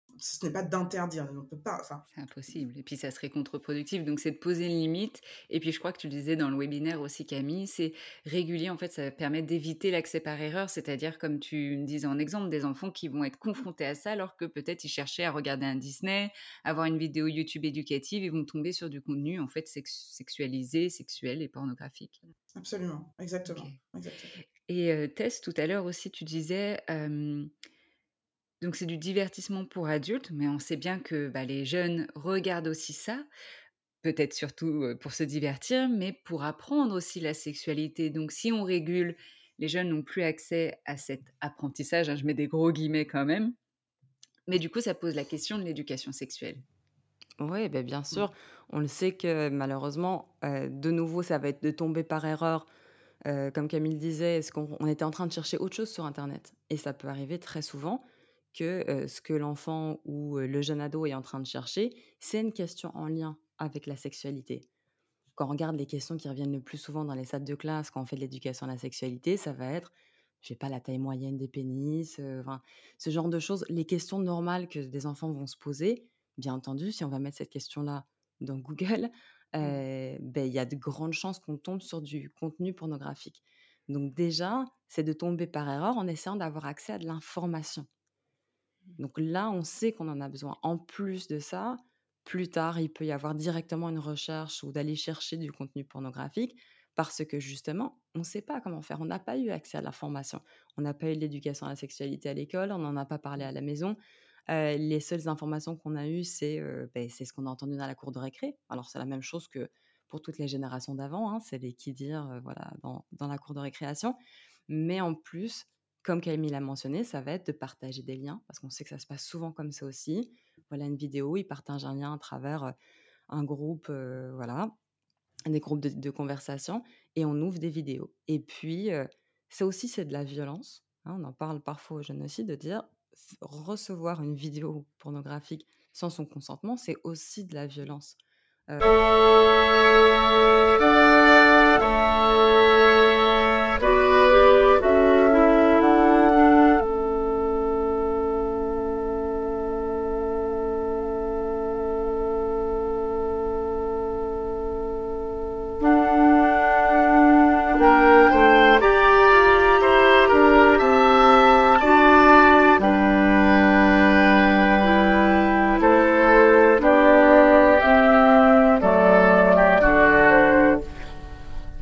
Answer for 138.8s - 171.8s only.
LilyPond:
<<
  \new Staff \with { instrumentName = "flute" } { \time 4/4 \tempo 4 = 60 e''2 fis''4 e''4~ | e''4 d''4 e''4 fis''4 | e''1~ | e''1~ |
e''4 fis''2 g''4 | ais''2 a''2 | g''2. c''4 | d''4 e''4 d''4. c''8 | }
  \new Staff \with { instrumentName = "oboe" } { \time 4/4 cis''2 d''4 cis''4~ | cis''4 b'4 a'2~ | a'1~ | a'1~ |
a'2. ais'8 c''8 | d''4 c''8 ais'8 e''4 d''4 | b'2. a'4 | g'2 a'8. g'16 fis'4 | }
  \new Staff \with { instrumentName = "clarinet" } { \time 4/4 a'1~ | a'4 fis'8 g'8 fis'8 e'4 d'8 | cis'1~ | cis'1~ |
cis'4 d'2. | g'2. fis'4 | d'2 e'2 | d'4 c'4 a4 d'4 | }
  \new Staff \with { instrumentName = "bassoon" } { \time 4/4 a2 d'4 a4~ | a4 b4 cis'4 d'4 | a1~ | a1~ |
a4 d'2 ais8 a8 | g'8 f'8 e'8 d'8 c'4 d'4 | g2. a4 | b4 c'4 fis4 d4 | }
>>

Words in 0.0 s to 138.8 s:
Ce n'est pas d'interdire, on ne peut pas, enfin, C'est impossible. Et puis ça serait contre-productif. Donc c'est de poser une limite. Et puis je crois que tu le disais dans le webinaire aussi, Camille, c'est régulier. En fait, ça permet d'éviter l'accès par erreur. C'est-à-dire, comme tu me disais en exemple, des enfants qui vont être confrontés à ça alors que peut-être ils cherchaient à regarder un Disney, avoir une vidéo YouTube éducative, ils vont tomber sur du contenu en fait sex- sexualisé, sexuel et pornographique. absolument, exactement. Et euh, Tess, tout à l'heure aussi, tu disais, euh, donc c'est du divertissement pour adultes, mais on sait bien que bah, les jeunes regardent aussi ça, peut-être surtout pour se divertir, mais pour apprendre aussi la sexualité. Donc si on régule, les jeunes n'ont plus accès à cet apprentissage, hein, je mets des gros guillemets quand même, mais du coup ça pose la question de l'éducation sexuelle. Oui, ben bien sûr. On le sait que malheureusement, euh, de nouveau, ça va être de tomber par erreur. Euh, comme Camille disait, est-ce qu'on on était en train de chercher autre chose sur Internet? Et ça peut arriver très souvent que euh, ce que l'enfant ou le jeune ado est en train de chercher, c'est une question en lien avec la sexualité. Quand on regarde les questions qui reviennent le plus souvent dans les salles de classe, quand on fait de l'éducation à la sexualité, ça va être, je sais pas, la taille moyenne des pénis, euh, enfin, ce genre de choses, les questions normales que des enfants vont se poser. Bien entendu, si on va mettre cette question-là dans Google, euh, ben, il y a de grandes chances qu'on tombe sur du contenu pornographique. Donc déjà, c'est de tomber par erreur en essayant d'avoir accès à de l'information. Donc là, on sait qu'on en a besoin. En plus de ça, plus tard, il peut y avoir directement une recherche ou d'aller chercher du contenu pornographique parce que justement, on ne sait pas comment faire. On n'a pas eu accès à l'information. On n'a pas eu l'éducation à la sexualité à l'école, on n'en a pas parlé à la maison. Euh, les seules informations qu'on a eues, c'est euh, ben, ce qu'on a entendu dans la cour de récré. Alors, c'est la même chose que pour toutes les générations d'avant, hein, c'est les qui dire euh, voilà, dans, dans la cour de récréation. Mais en plus, comme Camille l'a mentionné, ça va être de partager des liens, parce qu'on sait que ça se passe souvent comme ça aussi. Voilà une vidéo, ils partagent un lien à travers un groupe, voilà, des groupes de, conversation, et on ouvre des vidéos. Et puis, euh, ça aussi, c'est de la violence. hein, on en parle parfois aux jeunes aussi, de dire recevoir une vidéo pornographique sans son consentement, c'est aussi de la violence